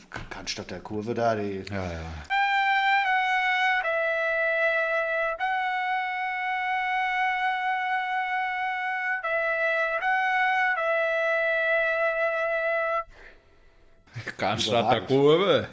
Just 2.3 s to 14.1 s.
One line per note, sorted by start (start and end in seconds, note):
2.30 3.05 G5
3.05 3.82 F#5
3.83 5.37 E5
5.39 9.23 F#5
9.23 10.00 E5
10.01 10.76 F#5
10.76 13.07 E5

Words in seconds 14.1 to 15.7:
Cannstatt der Überragend. Kurve.